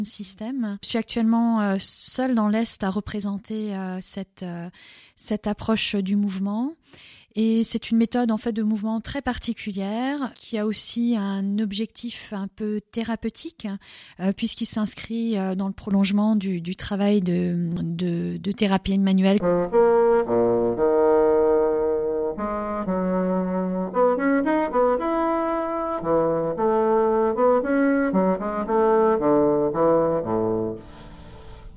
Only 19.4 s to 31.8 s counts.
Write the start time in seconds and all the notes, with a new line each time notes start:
19.40 F3
19.71 A#3
20.25 A#2
20.76 D#3
22.37 G#3
22.85 F#3
23.92 B3
24.16 C#4
24.44 D#4
24.71 B3
24.98 E4
26.02 E3
26.56 A3
27.35 B3
27.62 C#4
28.12 F#3
28.39 G#3
28.66 A3
29.18 D3
29.72 E3
30.22 A2